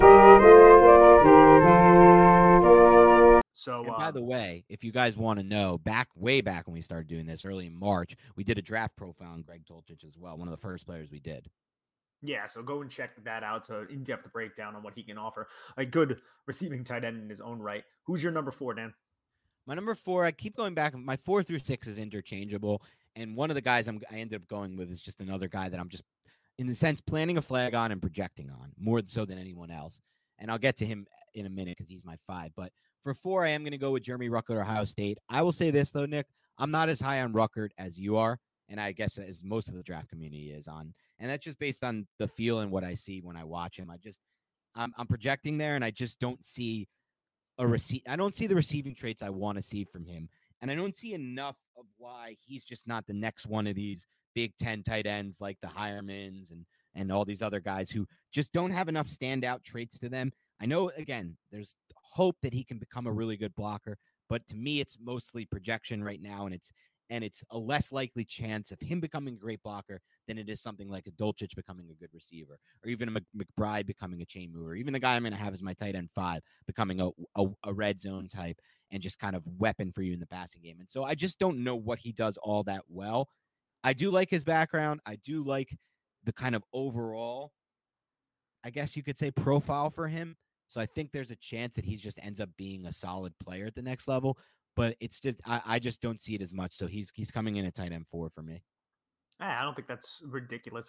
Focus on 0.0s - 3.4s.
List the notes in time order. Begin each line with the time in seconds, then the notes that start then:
0.00 G3 G4 A#4 D#5
0.38 A3 F4 C5
0.81 A#3 D5
0.99 A#4
1.21 D#3 G4 C5
1.59 F3 F4 A4
2.62 A#3 A#4 D5